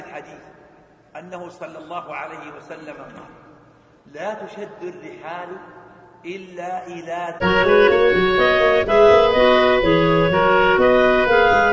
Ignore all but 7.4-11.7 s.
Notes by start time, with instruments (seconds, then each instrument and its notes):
7.40 tuba F#3, clarinet F#4 C#5, oboe A#4
7.64 tuba G#3, oboe B4
7.89 tuba A#3, oboe C#5
8.15 tuba F#3
8.37 tuba B3, clarinet D#5
8.59 tuba A#3
8.85 tuba G#3, clarinet G#4 E5, oboe B4
9.10 tuba A#3
9.31 tuba B3, clarinet F#4 D#5
9.82 tuba E3, clarinet G#4 C#5
10.29 tuba F#3, clarinet F#4, oboe A#4
10.77 tuba B3, oboe B4, clarinet D#5
11.26 tuba A#3, clarinet G#4 F5
11.51 tuba G#3